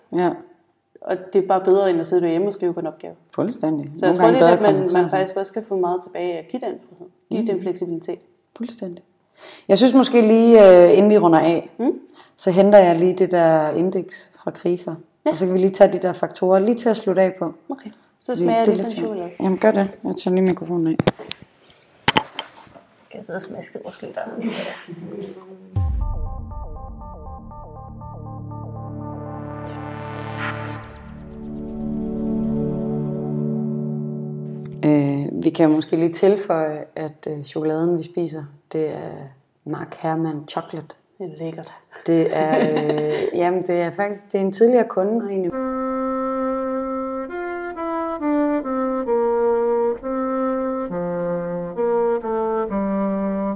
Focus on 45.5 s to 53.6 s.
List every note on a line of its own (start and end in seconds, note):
45.50 47.28 C4
47.28 47.73 F4
47.75 48.19 E4
48.19 48.63 D4
48.63 49.05 C4
49.05 49.95 A#3
50.01 50.89 C4
50.89 51.75 F3
51.75 52.20 A#3
52.22 52.66 A3
52.69 53.56 G3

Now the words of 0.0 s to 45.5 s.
Ja, Og det er bare bedre, end at sidde derhjemme og skrive på en opgave. fuldstændig. Så jeg Nogle tror lidt, at man, man faktisk også kan få meget tilbage af at give den frihed. Give mm. den fleksibilitet. Fuldstændig. Jeg synes måske lige, øh, inden vi runder af, mm. så henter jeg lige det der indeks fra Krifa. Ja. Og så kan vi lige tage de der faktorer lige til at slutte af på. Okay. Så smager jeg det er lidt på en lidt- chokolade. Jamen gør det. Jeg tager lige mikrofonen af. Kan jeg sidde og smaske det måske Øh, vi kan måske lige tilføje, at øh, chokoladen, vi spiser, det er Mark Herman Chocolate. Det er lækkert. Det er, øh, jamen det er faktisk det er en tidligere kunde og en af